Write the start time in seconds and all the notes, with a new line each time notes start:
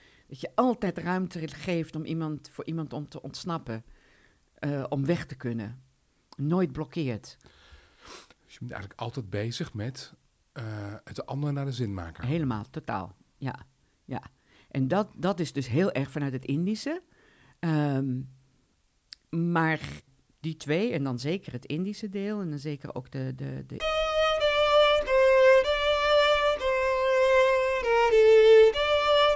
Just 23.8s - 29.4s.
23.80 D#5
24.40 D5
25.06 C5
25.64 D5
26.59 C5
27.82 A#4
28.10 A4
28.73 D5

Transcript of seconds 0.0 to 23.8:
Dat je altijd ruimte geeft om iemand, voor iemand om te ontsnappen, uh, om weg te kunnen. Nooit blokkeert. Dus je bent eigenlijk altijd bezig met het andere naar de zin maken. Helemaal, totaal. Ja, ja. En dat, dat is dus heel erg vanuit het Indische. Um, maar die twee, en dan zeker het Indische deel, en dan zeker ook de, de, de